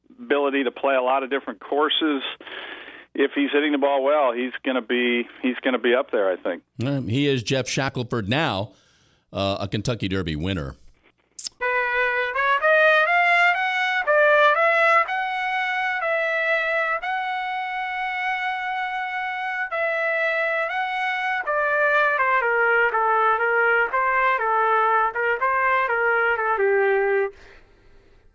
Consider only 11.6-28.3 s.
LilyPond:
\new Staff \with { instrumentName = "trumpet" } { \time 4/4 \tempo 4 = 122 b'4. cis''8 dis''4 f''4 | fis''4 d''4 e''4 fis''4~ | fis''4 e''2 fis''4~ | fis''1~ |
fis''8 e''2 fis''4. | d''4. c''8 ais'4 a'4 | ais'4 c''4 a'4. ais'8 | c''4 ais'4 a'8 g'4. | }